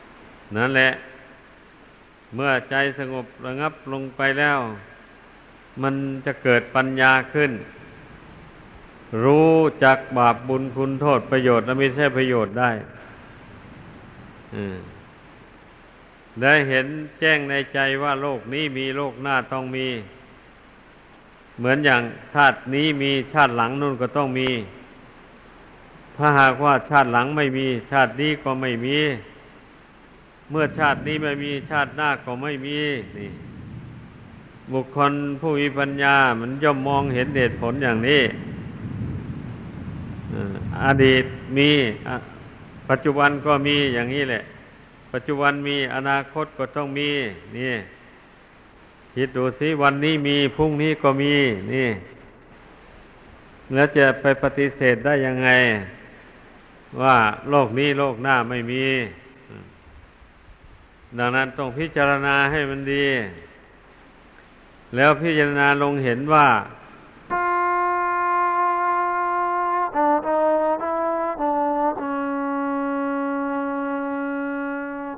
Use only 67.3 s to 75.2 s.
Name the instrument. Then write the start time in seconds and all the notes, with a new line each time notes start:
trombone
67.30 F4
69.93 D4
70.22 D#4
70.79 E4
71.37 D4
71.98 C#4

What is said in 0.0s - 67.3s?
นั่นแหละเมื่อใจสงบระงับลงไปแล้วมันจะเกิดปัญญาขึ้นรู้จักบาปบุญคุณโทษประโยชน์และไม่ใช่ประโยชน์ได้ได้เห็นแจ้งในใจว่าโลกนี้มีโลกหน้าต้องมีเหมือนอย่างชาตินี้มีชาติหลังนู่นก็ต้องมีถ้าหากว่าชาติหลังไม่มี ชาตินี้ก็ไม่มีเมื่อชาตินี้ไม่มีชาติหน้าก็ไม่มีนี่บุคคลผู้มีปัญญา มันย่อมมองเห็นเหตุผลอย่างนี้อดีตมีปัจจุบันก็มีอย่างนี้แหละปัจจุบันมีอนาคตก็ต้องมีนี่คิดดูสิวันนี้มีพรุ่งนี้ก็มีนี่แล้วจะไปปฏิเสธได้ยังไงว่าโลกนี้โลกหน้าไม่มีดังนั้นต้องพิจารณาให้มันดีแล้วพิจารณาลงเห็นว่า